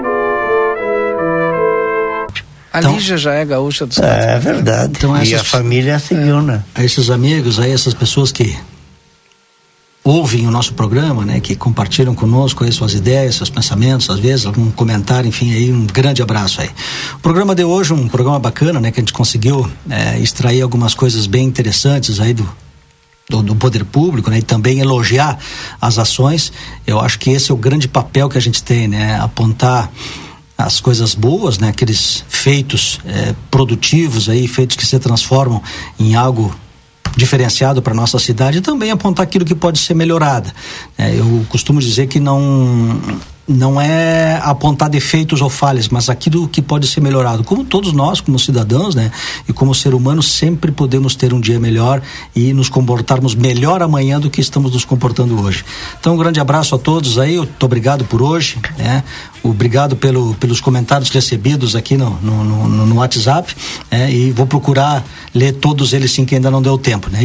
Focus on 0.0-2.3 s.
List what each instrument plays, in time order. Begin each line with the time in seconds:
0.00 tuba B3, trombone F4, horn G#4, trumpet D5
0.40 tuba A3, horn A4
0.75 tuba G#3, trombone E4, horn B4, trumpet E5
1.17 tuba E3, trumpet D5
1.52 tuba A3, trumpet C5
1.93 horn A4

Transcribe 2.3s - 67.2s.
Tipo. A então, Lígia já é gaúcha dos É, é verdade. Então, essas, e a família é, né? Esses amigos aí, essas pessoas que ouvem o nosso programa, né, que compartilham conosco aí suas ideias, seus pensamentos, às vezes algum comentário, enfim, aí um grande abraço aí. O programa de hoje um programa bacana, né, que a gente conseguiu é, extrair algumas coisas bem interessantes aí do, do, do, poder público, né, e também elogiar as ações. Eu acho que esse é o grande papel que a gente tem, né, apontar as coisas boas, né? Aqueles feitos é, produtivos aí, feitos que se transformam em algo diferenciado para nossa cidade e também apontar aquilo que pode ser melhorado. É, eu costumo dizer que não não é apontar defeitos ou falhas, mas aquilo que pode ser melhorado. Como todos nós, como cidadãos, né, e como ser humano, sempre podemos ter um dia melhor e nos comportarmos melhor amanhã do que estamos nos comportando hoje. Então, um grande abraço a todos aí, muito obrigado por hoje, né? Obrigado pelo, pelos comentários recebidos aqui no, no, no, no WhatsApp, né? E vou procurar ler todos eles sim que ainda não deu tempo, né?